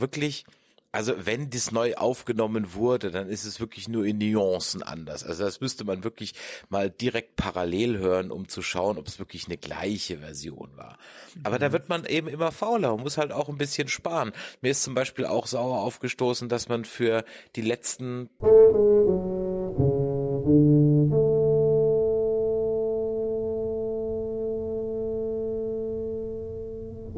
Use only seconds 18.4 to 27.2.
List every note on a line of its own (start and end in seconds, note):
18.42 18.72 A3
18.72 19.06 G#3
19.06 19.73 F#3
19.78 20.44 C#3
20.44 21.10 D3
21.10 27.16 A3